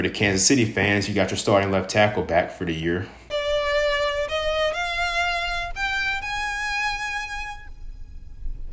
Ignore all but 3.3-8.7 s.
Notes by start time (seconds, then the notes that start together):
3.30 D5
4.28 D#5
4.73 F5
5.75 G5
6.21 G#5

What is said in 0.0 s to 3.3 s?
the Kansas City fans. You got your starting left tackle back for the year.